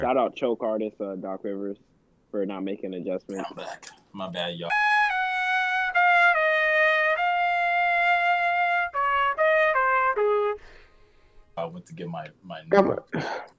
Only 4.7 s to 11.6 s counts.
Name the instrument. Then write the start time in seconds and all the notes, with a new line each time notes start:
trumpet
4.70 G#5
5.09 F#5
5.94 F5
6.34 D#5
7.16 F5
8.93 C#5
9.37 D#5
9.74 C5
10.16 G#4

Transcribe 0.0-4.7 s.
Shout out choke artist uh, Doc Rivers for not making adjustments. I'm back. My bad, y'all.